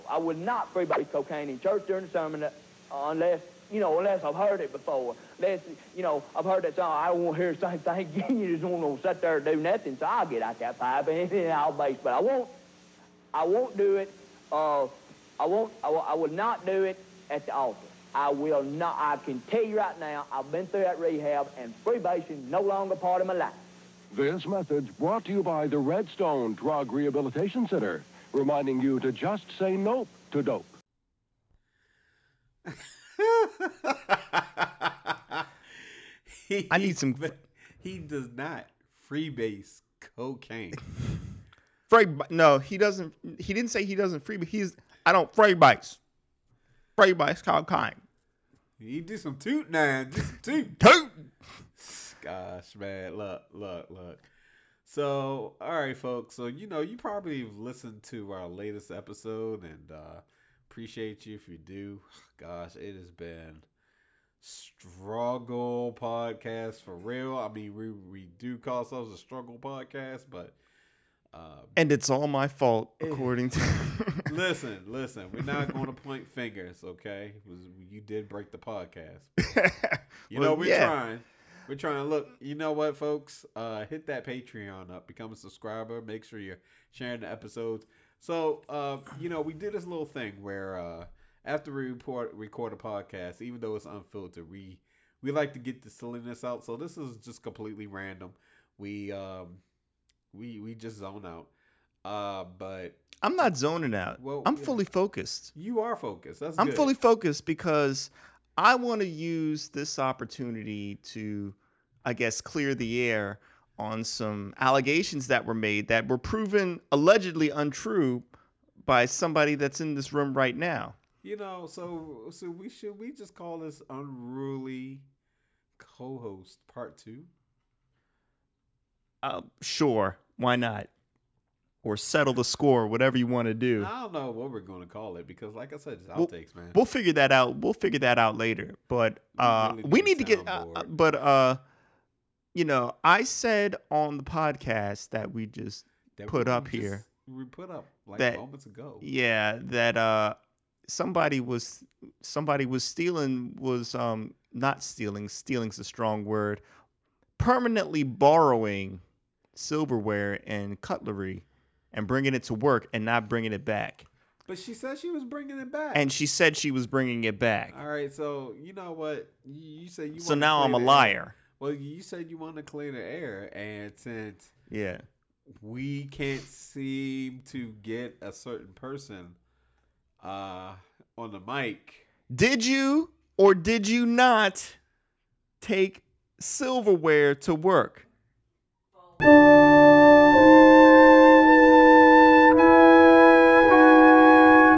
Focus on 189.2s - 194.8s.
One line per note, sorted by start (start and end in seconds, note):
189.20 190.34 D4
189.20 192.52 F#4
189.20 190.33 D5
189.20 192.53 A5
190.33 192.56 D#4
190.33 191.44 C5
191.45 194.77 B4
192.52 193.63 E4
192.52 193.66 E4
192.52 194.77 G#5
193.66 194.77 D#4
193.66 194.77 F#4